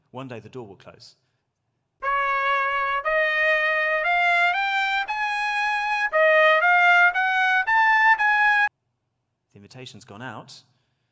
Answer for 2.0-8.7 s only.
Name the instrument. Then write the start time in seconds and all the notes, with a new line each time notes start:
trumpet
2.02 C#5
3.04 D#5
4.03 F5
4.53 G5
5.07 G#5
6.12 D#5
6.61 F5
7.14 F#5
7.66 A5
8.17 G#5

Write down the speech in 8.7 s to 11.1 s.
The invitation's gone out.